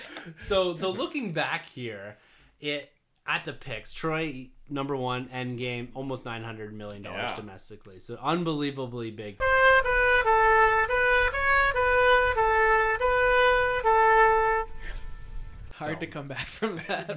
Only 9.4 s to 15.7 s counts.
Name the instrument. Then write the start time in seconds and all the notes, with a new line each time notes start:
oboe
9.40 C5
9.84 B4
10.24 A4
10.88 B4
11.32 C#5
11.74 B4
12.35 A4
12.99 B4
13.83 A4